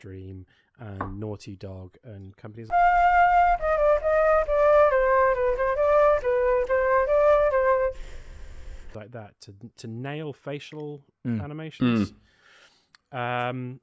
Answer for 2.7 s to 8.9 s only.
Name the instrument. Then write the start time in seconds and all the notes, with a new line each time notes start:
flute
2.70 F5
3.59 D#5
3.77 D5
4.01 D#5
4.47 D5
4.90 C5
5.34 B4
5.57 C5
5.76 D5
6.22 B4
6.68 C5
7.06 D5
7.50 C5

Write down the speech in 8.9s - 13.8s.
like that to to nail facial animations. Um,